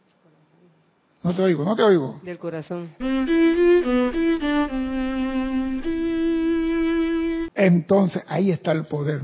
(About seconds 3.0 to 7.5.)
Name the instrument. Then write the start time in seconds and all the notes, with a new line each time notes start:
viola
3.00 C4
3.27 E4
3.55 F4
3.82 B3
4.13 E4
4.40 D4
4.68 C4
5.83 E4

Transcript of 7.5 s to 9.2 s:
Entonces ahí está el poder.